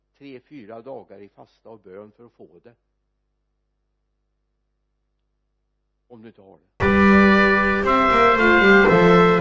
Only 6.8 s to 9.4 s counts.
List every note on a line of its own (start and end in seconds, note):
6.80 7.82 G3
6.80 8.36 G4
6.80 7.85 B4
6.80 7.85 D5
7.83 8.09 C4
7.83 9.41 C5
7.83 8.38 E5
8.11 8.36 A#3
8.36 8.58 A3
8.36 8.62 F4
8.36 8.88 F5
8.58 8.84 G3
8.58 8.88 G4
8.88 9.41 F3
8.88 9.40 A4
8.88 9.40 E5